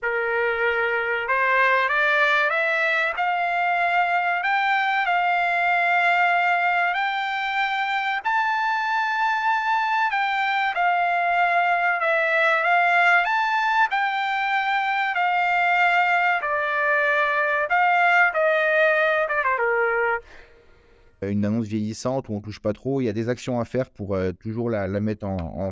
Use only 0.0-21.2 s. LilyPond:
\new Staff \with { instrumentName = "trumpet" } { \time 4/4 \tempo 4 = 95 ais'2 c''4 d''4 | e''4 f''2 g''4 | f''2. g''4~ | g''4 a''2. |
g''4 f''2 e''4 | f''4 a''4 g''2 | f''2 d''2 | f''4 dis''4. d''16 c''16 ais'4 | }